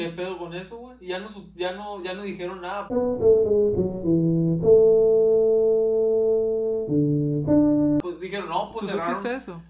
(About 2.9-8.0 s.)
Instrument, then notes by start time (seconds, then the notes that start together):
tuba
2.90 B3
3.20 A3
3.44 G#3
3.76 F#3
4.03 E3
4.62 A3
6.88 D3
7.47 D4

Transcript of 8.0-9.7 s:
Pues dijeron, no, ¿Tú pues cerraron, supiste eso?